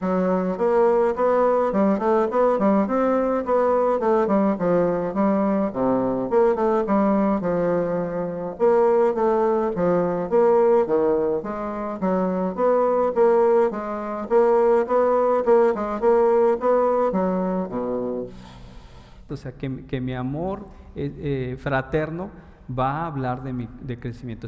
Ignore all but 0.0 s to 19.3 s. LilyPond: \new Staff \with { instrumentName = "bassoon" } { \time 4/4 \tempo 4 = 105 fis4 ais4 b4 g8 a8 | b8 g8 c'4 b4 a8 g8 | f4 g4 c4 ais8 a8 | g4 f2 ais4 |
a4 f4 ais4 dis4 | gis4 fis4 b4 ais4 | gis4 ais4 b4 ais8 gis8 | ais4 b4 fis4 b,4 | }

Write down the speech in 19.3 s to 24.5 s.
o sea, que, mi amor eh, eh, fraterno va a hablar de, mi, de crecimiento